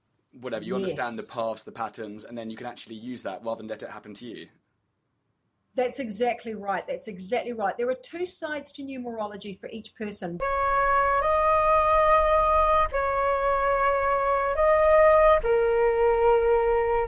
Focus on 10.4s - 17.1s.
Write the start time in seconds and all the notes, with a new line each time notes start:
10.40 C#5
11.21 D#5
12.92 C#5
14.55 D#5
15.43 A#4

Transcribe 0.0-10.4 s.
whatever you yes. understand the paths, the patterns, and then you can actually use that rather than let it happen to you. That's exactly right. That's exactly right. There are two sides to numerology for each person.